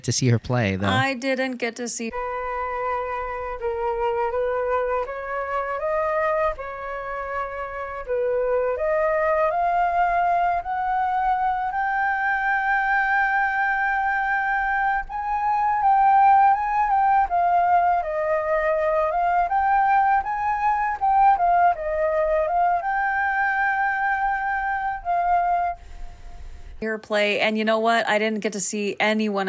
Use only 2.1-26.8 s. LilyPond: \new Staff \with { instrumentName = "flute" } { \time 4/4 \tempo 4 = 81 b'2 ais'4 b'4 | cis''4 dis''4 cis''2 | b'4 dis''4 f''4. fis''8~ | fis''4 g''2.~ |
g''4. gis''4 g''4 gis''8 | g''8 f''4 dis''4. f''8 g''8~ | g''8 gis''4 g''8 f''8 dis''4 f''8 | g''2. f''4 | }